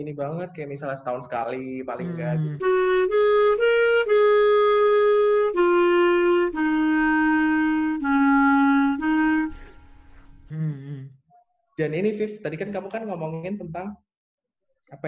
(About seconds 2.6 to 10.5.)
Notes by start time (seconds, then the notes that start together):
2.60 F#4
3.08 G#4
3.57 A#4
4.06 G#4
5.53 F4
6.52 D#4
8.00 C#4
8.98 D#4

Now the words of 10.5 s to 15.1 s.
hmm, hmm. Dan ini Viv, tadi kan kamu kan ngomongin tentang apa